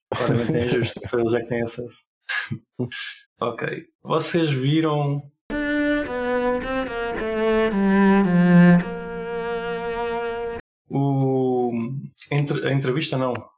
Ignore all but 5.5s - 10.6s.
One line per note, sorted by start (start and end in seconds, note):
5.50 6.05 D4
6.06 6.61 B3
6.63 6.86 C4
6.86 7.14 A#3
7.19 7.71 A3
7.71 8.24 G3
8.24 8.80 F3
8.81 10.60 A#3